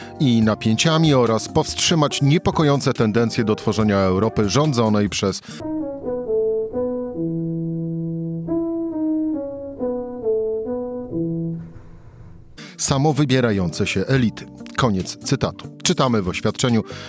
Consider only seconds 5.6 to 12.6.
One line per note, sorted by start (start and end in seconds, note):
5.60 5.80 D#4
5.80 6.02 C#4
6.04 6.26 B3
6.26 6.70 A3
6.72 7.14 B3
7.14 8.46 E3
8.47 8.91 E4
8.91 9.33 D#4
9.33 9.77 C#4
9.79 10.22 B3
10.22 10.65 A3
10.65 11.09 B3
11.11 11.55 E3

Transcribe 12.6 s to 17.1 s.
samowybierające się elity. Koniec cytatu. Czytamy w oświadczeniu